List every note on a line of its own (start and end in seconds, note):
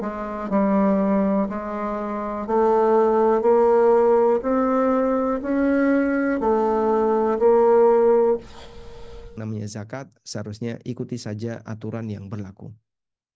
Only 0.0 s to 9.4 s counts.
0.00 0.49 G#3
0.49 1.48 G3
1.48 2.46 G#3
2.46 3.41 A3
3.41 4.39 A#3
4.42 5.40 C4
5.42 6.40 C#4
6.40 7.38 A3
7.39 8.37 A#3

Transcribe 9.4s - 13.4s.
namanya zakat seharusnya ikuti saja aturan yang berlaku.